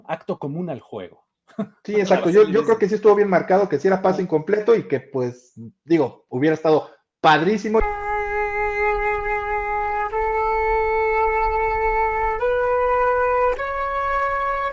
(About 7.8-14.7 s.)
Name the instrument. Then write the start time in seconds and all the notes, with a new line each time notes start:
flute
7.80 G#4
10.11 A4
12.39 B4
13.57 C#5